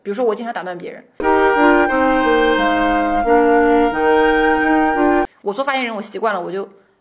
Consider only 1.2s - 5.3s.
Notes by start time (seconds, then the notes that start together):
1.20 D#4 G4 A#4 G5
1.55 D4 F4
1.87 C4 D#4 C5
2.23 A#3
2.56 G#3 F5
3.24 A#3 D4 A#4
3.90 D#3 D#4 G5
4.62 D#4
4.94 D4 F4